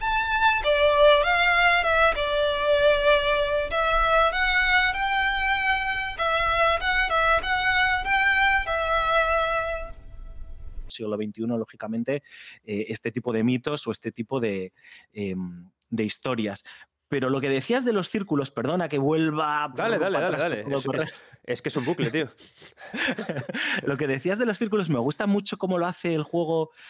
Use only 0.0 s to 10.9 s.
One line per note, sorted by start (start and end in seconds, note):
0.00 0.62 A5
0.63 1.23 D5
1.23 1.83 F5
1.83 2.14 E5
2.15 3.70 D5
3.70 4.32 E5
4.32 4.93 F#5
4.93 6.17 G5
6.18 6.80 E5
6.80 7.10 F#5
7.10 7.41 E5
7.42 8.04 F#5
8.04 8.66 G5
8.66 9.90 E5